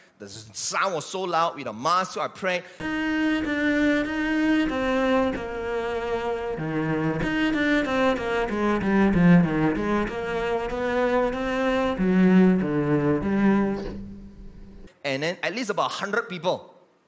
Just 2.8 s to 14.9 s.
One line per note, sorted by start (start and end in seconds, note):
2.80 3.43 D#4
3.45 4.05 D4
4.05 4.68 D#4
4.69 5.32 C4
5.35 6.57 A#3
6.57 7.20 D#3
7.22 7.53 D#4
7.53 7.85 D4
7.85 8.17 C4
8.17 8.48 A#3
8.49 8.81 G#3
8.81 9.13 G3
9.14 9.44 F3
9.44 9.75 D#3
9.76 10.07 G#3
10.08 10.70 A#3
10.70 11.33 B3
11.33 11.96 C4
11.98 12.61 F#3
12.62 13.21 D3
13.21 13.84 G3